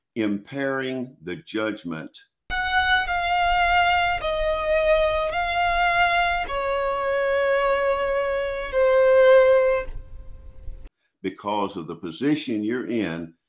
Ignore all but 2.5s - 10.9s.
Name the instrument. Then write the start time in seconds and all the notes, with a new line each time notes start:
violin
2.50 F#5
3.07 F5
4.21 D#5
5.31 F5
6.48 C#5
8.72 C5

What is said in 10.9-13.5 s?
because of the position you're in.